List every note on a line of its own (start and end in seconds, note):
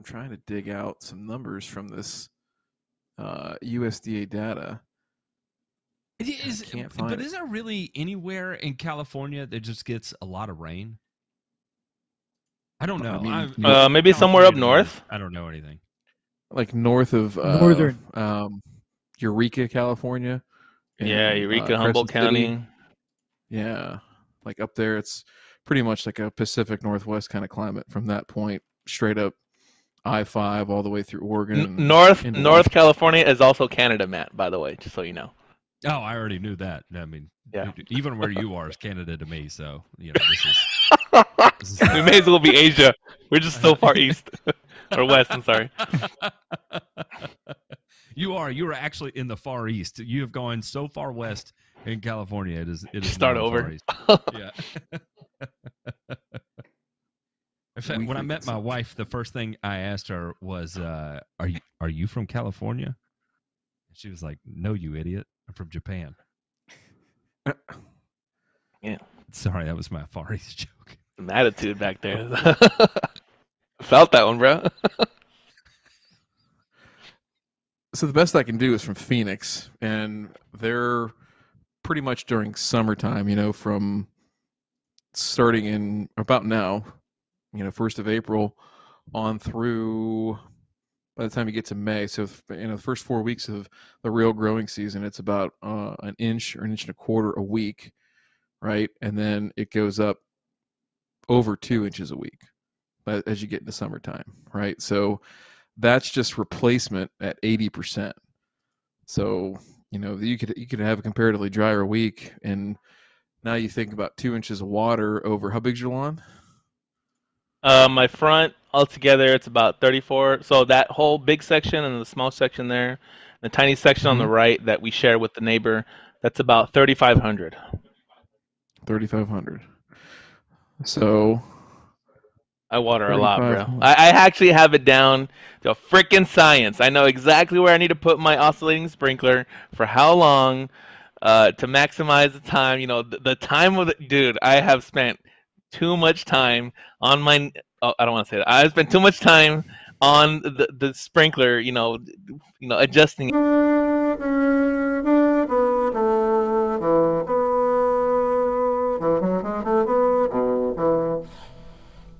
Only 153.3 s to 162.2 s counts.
153.30 154.18 D4
154.18 155.03 C#4
155.03 155.47 D4
155.48 155.92 B3
155.93 156.79 A3
156.79 157.23 E3
157.26 158.99 B3
158.99 159.20 E3
159.20 159.42 F#3
159.42 159.63 G#3
159.63 159.85 A3
159.85 160.29 B3
160.29 160.73 B2
160.76 161.20 E3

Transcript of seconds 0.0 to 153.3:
trying to dig out some numbers from this uh USDA data. It is, can't but find it. is there really anywhere in California that just gets a lot of rain? I don't know. I mean, I'm- Uh, maybe somewhere up north. I don't know anything. like north of uh, Northern. um, Eureka, California. Yeah, and, uh, Eureka, Humboldt Crescent City. County. Yeah, like up there, it's pretty much like a Pacific Northwest kind of climate from that point straight up I five all the way through Oregon. N- North into North California is also Canada, Matt. By the way, just so you know. Oh, I already knew that. I mean, Yeah. even where you are is Canada to me. So you know, this is. This is we may as well be Asia. We're just so far east or west. I'm sorry. you are. You are actually in the far east. You have gone so far west in California. It is. It is Start over. Far east. Yeah. In fact, when I met my wife, the first thing I asked her was, uh, "Are you are you from California?" And she was like, "No, you idiot. I'm from Japan." Yeah. Sorry, that was my Far East joke. Some attitude back there. Felt that one, bro. so the best I can do is from Phoenix, and they're pretty much during summertime. You know, from starting in about now, you know, first of April on through by the time you get to May. So you know, the first four weeks of the real growing season, it's about uh, an inch or an inch and a quarter a week, right? And then it goes up over two inches a week as you get into summertime, right? So that's just replacement at 80%. So, you know, you could you could have a comparatively drier week and now you think about two inches of water over how big's your lawn? Uh, my front altogether, it's about 34. So that whole big section and the small section there, the tiny section on the right that we share with the neighbor, that's about 3,500. 3,500. So, I water a lot, bro. I, I actually have it down to freaking science. I know exactly where I need to put my oscillating sprinkler for how long uh, to maximize the time. You know, the, the time of the dude. I have spent too much time on my. Oh, I don't want to say that. I spent too much time on the, the sprinkler. You know, you know, adjusting